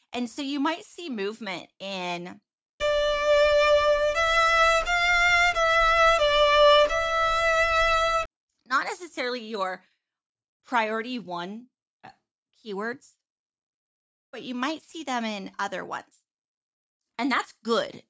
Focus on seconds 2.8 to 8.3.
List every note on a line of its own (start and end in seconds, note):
2.80 4.14 D5
4.14 4.82 E5
4.85 5.54 F5
5.54 6.18 E5
6.18 6.87 D5
6.89 8.25 E5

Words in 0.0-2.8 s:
and so you might see movement in